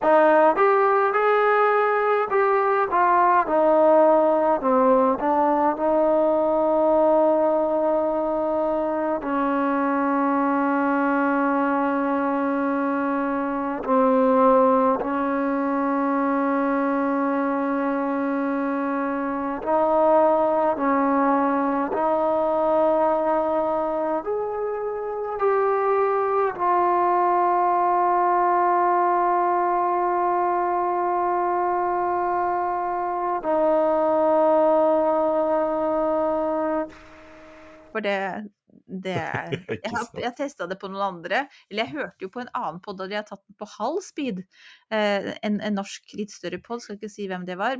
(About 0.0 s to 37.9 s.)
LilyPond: \new Staff \with { instrumentName = "trombone" } { \time 4/4 \tempo 4 = 52 dis'8 g'8 gis'4 g'8 f'8 dis'4 | c'8 d'8 dis'2. | cis'1 | c'4 cis'2.~ |
cis'4 dis'4 cis'4 dis'4~ | dis'4 gis'4 g'4 f'4~ | f'1~ | f'4 dis'2. | }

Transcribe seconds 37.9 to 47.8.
for det, det er Jeg har, jeg testa det på noen andre, eller jeg hørte jo på en annen pod da de har tatt den på halv speed. Eh, en, en norsk litt større pod, skal ikke si hvem det var,